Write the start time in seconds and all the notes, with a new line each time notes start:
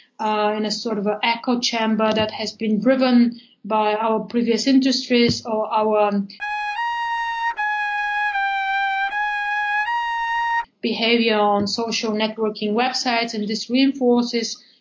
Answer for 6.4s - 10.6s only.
6.40 G#5
6.76 A#5
7.56 G#5
8.33 G5
9.10 G#5
9.85 A#5